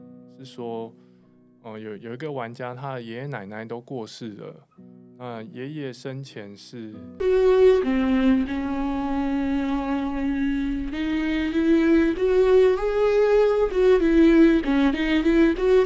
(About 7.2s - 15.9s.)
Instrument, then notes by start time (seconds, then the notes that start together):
viola
7.20 F#4
7.83 C4
8.47 C#4
10.92 D#4
11.52 E4
12.17 F#4
12.77 G#4
13.71 F#4
14.00 E4
14.64 C#4
14.93 D#4
15.23 E4
15.57 F#4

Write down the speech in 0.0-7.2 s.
是说，哦，有有一个玩家，他的爷爷奶奶都过世了。那爷爷生前是